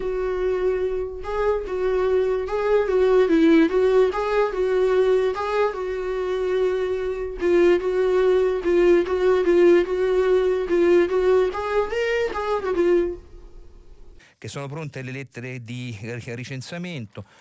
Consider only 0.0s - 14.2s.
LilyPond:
\new Staff \with { instrumentName = "viola" } { \time 4/4 \tempo 4 = 146 fis'2. gis'4 | fis'2 gis'4 fis'4 | e'4 fis'4 gis'4 fis'4~ | fis'4 gis'4 fis'2~ |
fis'2 f'4 fis'4~ | fis'4 f'4 fis'4 f'4 | fis'2 f'4 fis'4 | gis'4 ais'4 gis'8. fis'16 f'4 | }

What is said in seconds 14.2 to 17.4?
che sono pronte le lettere di ricensamento,